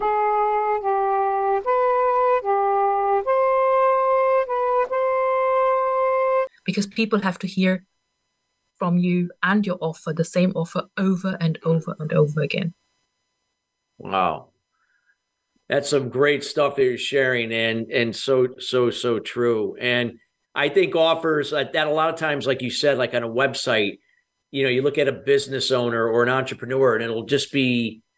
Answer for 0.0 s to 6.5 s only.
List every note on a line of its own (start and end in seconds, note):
0.00 0.80 G#4
0.80 1.61 G4
1.64 2.41 B4
2.41 3.22 G4
3.24 4.46 C5
4.46 4.86 B4
4.89 6.47 C5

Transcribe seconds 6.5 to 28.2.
because people have to hear from you and your offer, the same offer over and over and over again. Wow. That's some great stuff that you're sharing and and so so so true. And I think offers that a lot of times like you said like on a website, you know, you look at a business owner or an entrepreneur and it'll just be